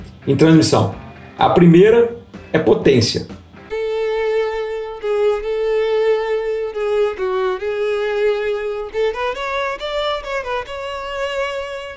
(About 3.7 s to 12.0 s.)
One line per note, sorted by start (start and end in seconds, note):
3.70 5.00 A4
5.01 5.43 G#4
5.43 6.73 A4
6.73 7.16 G#4
7.17 7.59 F#4
7.59 8.90 G#4
8.92 9.13 A4
9.13 9.34 B4
9.34 9.78 C#5
9.79 10.23 D5
10.23 10.43 C#5
10.43 10.65 B4
10.66 11.96 C#5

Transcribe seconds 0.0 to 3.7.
em transmissão. A primeira é potência.